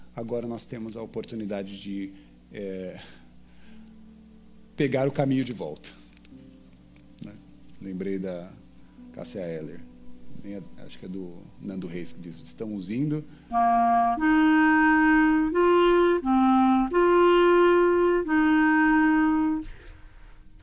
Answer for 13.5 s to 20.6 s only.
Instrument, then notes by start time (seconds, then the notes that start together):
clarinet
13.50 A#3
14.17 D#4
15.51 F4
16.21 C4
16.91 F4
18.24 D#4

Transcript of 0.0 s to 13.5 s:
agora nós temos a oportunidade de é, pegar o caminho de volta. Né? Lembrei da Cássia Eller, acho que é do Nando Reis, que diz: estamos indo